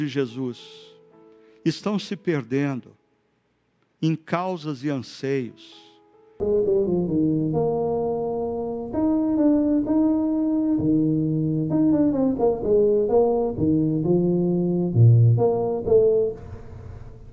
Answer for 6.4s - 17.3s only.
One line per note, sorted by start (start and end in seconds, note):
6.40 6.63 G#3
6.65 6.86 G3
6.86 7.07 F3
7.07 7.53 D#3
7.53 8.91 A#3
8.93 9.37 D#4
9.37 9.83 D4
9.86 10.78 D#4
10.78 11.70 D#3
11.70 11.92 D#4
11.92 12.12 D4
12.12 12.35 C4
12.39 12.62 A#3
12.63 13.08 G#3
13.08 13.54 A#3
13.57 14.03 D#3
14.03 14.93 F3
14.93 15.37 A#2
15.37 15.83 A#3
15.85 16.31 A3